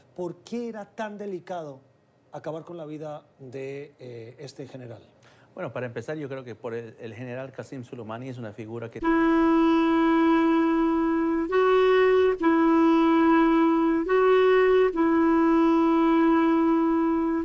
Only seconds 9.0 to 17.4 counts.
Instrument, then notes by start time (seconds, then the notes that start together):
clarinet
9.02 E4
11.49 F#4
12.40 E4
14.05 F#4
14.93 E4